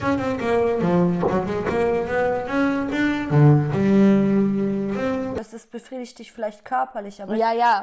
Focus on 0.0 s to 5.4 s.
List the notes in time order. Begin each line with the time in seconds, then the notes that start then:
0.01 C#4
0.18 C4
0.39 A#3
0.81 F3
1.29 F#3
1.45 G#3
1.69 A#3
2.07 B3
2.47 C#4
2.92 D4
3.30 D3
3.72 G3
4.95 C4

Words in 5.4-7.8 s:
es ist befriedigt dich vielleicht körperlich, aber Ja, ich ja.